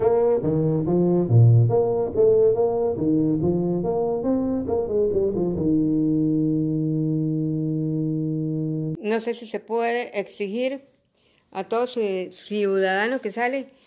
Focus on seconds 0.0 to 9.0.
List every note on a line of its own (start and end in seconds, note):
0.00 0.40 A#3
0.42 0.85 D#3
0.86 1.29 F3
1.29 1.69 A#2
1.69 2.11 A#3
2.15 2.54 A3
2.54 2.97 A#3
2.97 3.39 D#3
3.42 3.83 F3
3.83 4.23 A#3
4.23 4.65 C4
4.67 4.87 A#3
4.87 5.09 G#3
5.12 5.34 G3
5.34 5.56 F3
5.56 8.95 D#3